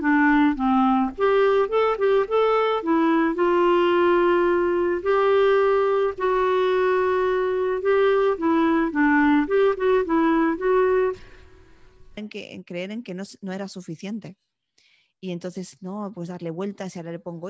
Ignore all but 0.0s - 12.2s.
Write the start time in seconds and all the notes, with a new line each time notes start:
0.00 D4
0.55 C4
1.17 G4
1.69 A4
1.98 G4
2.28 A4
2.83 E4
3.34 F4
5.02 G4
6.17 F#4
7.81 G4
8.37 E4
8.91 D4
9.47 G4
9.76 F#4
10.04 E4
10.57 F#4